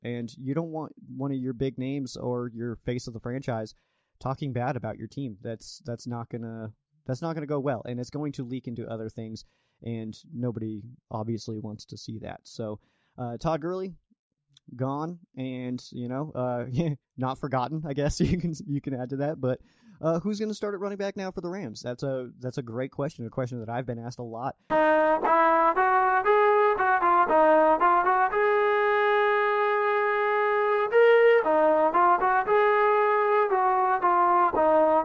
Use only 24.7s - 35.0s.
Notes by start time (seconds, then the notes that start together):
24.70 D#4
25.25 E4
25.76 F#4
26.24 G#4
26.78 F#4
27.01 F4
27.29 D#4
27.79 F4
28.05 F#4
28.31 G#4
30.91 A#4
31.44 D#4
31.93 F4
32.20 F#4
32.46 G#4
33.49 F#4
34.01 F4
34.55 D#4